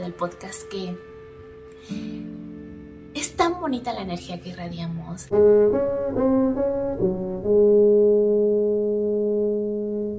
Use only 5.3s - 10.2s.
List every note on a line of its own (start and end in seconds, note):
5.31 5.72 G#3
5.72 6.14 C#4
6.15 6.55 C4
6.55 6.98 C#4
7.00 7.43 F#3
7.43 10.19 G#3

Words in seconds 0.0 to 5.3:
del podcast que es tan bonita la energía que irradiamos,